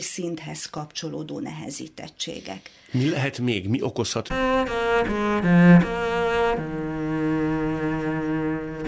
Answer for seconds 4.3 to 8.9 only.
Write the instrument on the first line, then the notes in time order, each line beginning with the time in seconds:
cello
4.30 C4
4.67 A#3
5.07 G#3
5.43 F3
5.83 A#3
6.57 D#3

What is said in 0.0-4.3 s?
szinthez kapcsolódó nehezítettségek. Mi lehet még, mi okozhat